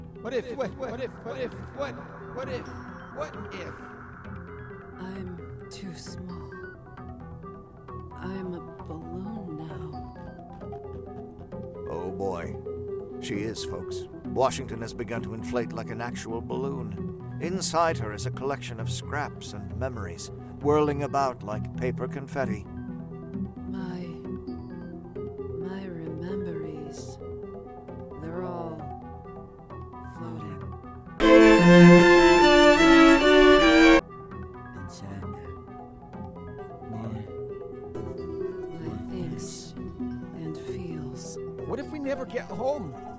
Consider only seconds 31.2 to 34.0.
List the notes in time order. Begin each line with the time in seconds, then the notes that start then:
31.20 A3 E4 C5
31.40 A5
31.58 F3 F4
32.01 F4
32.18 E4
32.40 D4 D5
32.76 E4 E5
32.83 C#4
33.19 D4 F#4 D5
33.59 A#3 E4 G5
33.82 C#5